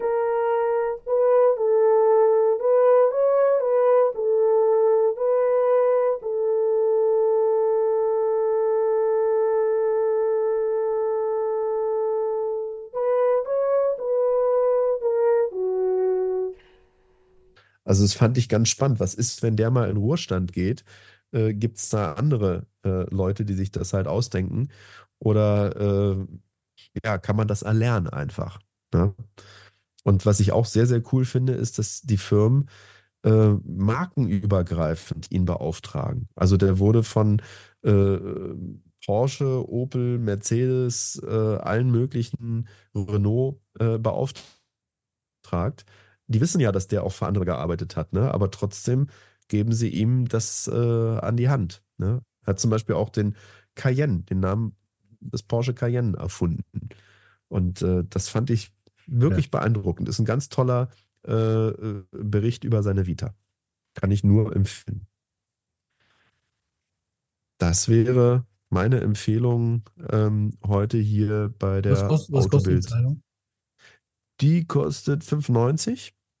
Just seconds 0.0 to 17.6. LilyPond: \new Staff \with { instrumentName = "horn" } { \time 4/4 \tempo 4 = 116 ais'2 b'4 a'4~ | a'4 b'4 cis''4 b'4 | a'2 b'2 | a'1~ |
a'1~ | a'1~ | a'4 b'4 cis''4 b'4~ | b'4 ais'4 fis'2 | }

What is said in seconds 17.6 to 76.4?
Also das fand ich ganz spannend. Was ist, wenn der mal in Ruhestand geht? Äh, Gibt es da andere äh, Leute, die sich das halt ausdenken? Oder äh, ja, kann man das erlernen einfach? Ne? Und was ich auch sehr, sehr cool finde, ist, dass die Firmen äh, markenübergreifend ihn beauftragen. Also der wurde von äh, Porsche, Opel, Mercedes, äh, allen möglichen Renault äh, beauftragt. Die wissen ja, dass der auch für andere gearbeitet hat, ne? aber trotzdem geben sie ihm das äh, an die Hand. Ne? Er hat zum Beispiel auch den Cayenne, den Namen des Porsche Cayenne erfunden. Und äh, das fand ich wirklich ja. beeindruckend. Ist ein ganz toller äh, äh, Bericht über seine Vita. Kann ich nur empfehlen. Das wäre meine Empfehlung ähm, heute hier bei der was kostet, was Autobild. Kostet die, die kostet 5,90.